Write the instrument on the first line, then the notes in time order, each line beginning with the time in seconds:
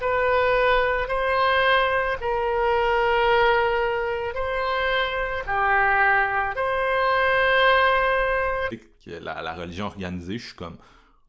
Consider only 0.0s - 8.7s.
oboe
0.00 B4
1.08 C5
2.21 A#4
4.34 C5
5.46 G4
6.55 C5